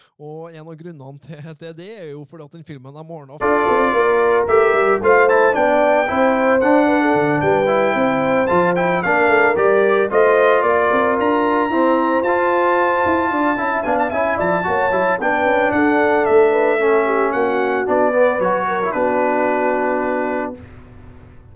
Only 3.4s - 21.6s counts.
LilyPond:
<<
  \new Staff \with { instrumentName = "trumpet" } { \time 4/4 \tempo 4 = 112 d''2 e''4 f''8 a''8 | g''2 fis''4. g''8~ | g''4. a''8 g''8 f''4 d''8~ | d''8 dis''4 d''4 ais''4.~ |
ais''8 a''2. gis''16 a''16 | gis''8 a''4. g''4 fis''4 | e''2 fis''4 d''4 | cis''4 b'2. | }
  \new Staff \with { instrumentName = "horn" } { \time 4/4 a'4 ais'2 c''4 | d''4 c''4. b'16 a'8. b'8~ | b'8 c''2 ais'4.~ | ais'8 c''4 ais'2 c''8~ |
c''2~ c''8 d''8 e''8 f''8 | e''8 d''8 cis''4 b'4 a'4~ | a'8 b'8 a'8 g'8 fis'4. b'8~ | b'8 ais'8 fis'2. | }
  \new Staff \with { instrumentName = "trombone" } { \time 4/4 f'2 g'4 f'8 e'8 | d'4 e'4 d'2 | e'4. f'8 e'8 d'4 g'8~ | g'8 f'2. c'8~ |
c'8 f'2~ f'8 e'8 d'8 | e'4 fis'8 e'8 d'2~ | d'4 cis'2 d'8 b8 | fis'8. e'16 d'2. | }
  \new Staff \with { instrumentName = "tuba" } { \time 4/4 d'8 c'8 ais4 a8 g8 a4 | b4 c'4 d'4 d8 g8~ | g8 c'4 f4 ais8 a8 g8~ | g8 a4 ais8 c'8 d'4 e'8~ |
e'8 f'4. e'8 d'8 cis'8 b8 | cis'8 f8 ais8 fis8 b8 cis'8 d'4 | a2 ais4 b4 | fis4 b2. | }
>>